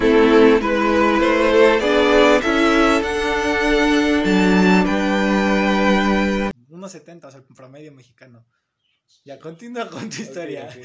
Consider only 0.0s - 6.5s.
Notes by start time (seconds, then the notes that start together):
0.00 A3 C4 E4 A4
0.60 G#3 E4 B4
1.20 A3 C5
1.51 A4
1.80 B3 D4 G#4 D5
2.41 C#4 E4 A4 E5
3.01 D4 F#5
4.24 F#3 A5
4.84 G3 B4 G5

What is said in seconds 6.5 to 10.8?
unos 70, o sea, el promedio mexicano. Ya, continúa con tu historia.